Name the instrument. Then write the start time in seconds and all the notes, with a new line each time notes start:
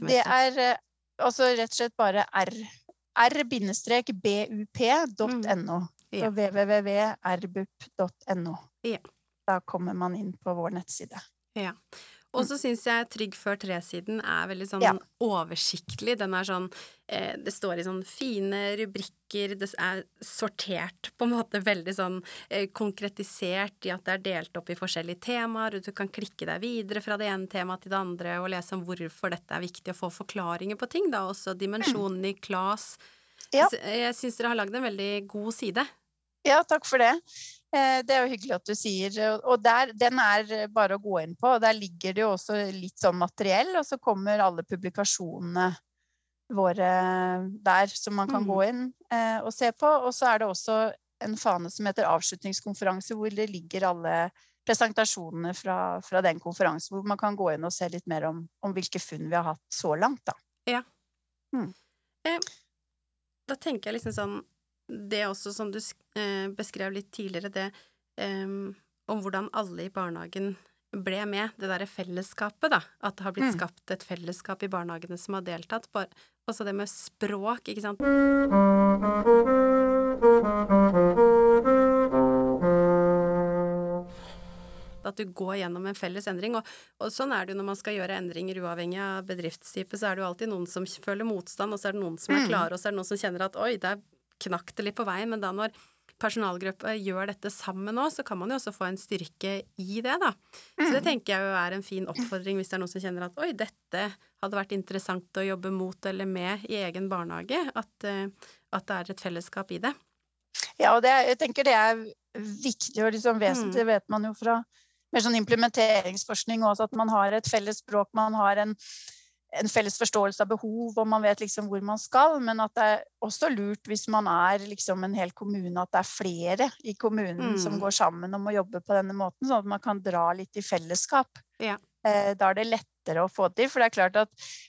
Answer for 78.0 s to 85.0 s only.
bassoon
78.00 C#4
78.50 G3
79.01 G#3
79.23 A#3
79.44 C4
80.21 A#3
80.42 G#3
80.68 G3
80.92 F3
81.14 A#3
81.63 C4
82.10 C3
82.60 F3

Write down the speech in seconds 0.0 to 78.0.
det det med seg? er eh, altså rett og slett bare r r-bup.no. Mm. Ja. Www.rbup.no. Ja. Da kommer man inn på vår nettside. Ja. Og så syns jeg Trygg før tre-siden er veldig sånn Ja. oversiktlig. Den er sånn eh, Det står i sånn fine rubrikker, det er sortert på en måte veldig sånn eh, konkretisert i at det er delt opp i forskjellige temaer, og du kan klikke deg videre fra det ene temaet til det andre og lese om hvorfor dette er viktig, og få forklaringer på ting, da, også dimensjonen i KLAS. Ja. Jeg syns dere har lagd en veldig god side. Ja, takk for det. Eh, Det er jo hyggelig at du sier. Og der, den er bare å gå inn på. og Der ligger det jo også litt sånn materiell, og så kommer alle publikasjonene våre der som man kan Mm. gå inn eh, og se på. Og så er det også en fane som heter avslutningskonferanse, hvor det ligger alle presentasjonene fra, fra den konferansen, hvor man kan gå inn og se litt mer om, om hvilke funn vi har hatt så langt, da. Da tenker jeg liksom sånn Det også som du eh, beskrev litt tidligere, det om hvordan alle i barnehagen ble med, det derre fellesskapet, da. At det har blitt Mm. skapt et fellesskap i barnehagene som har deltatt. Også det med språk, ikke sant.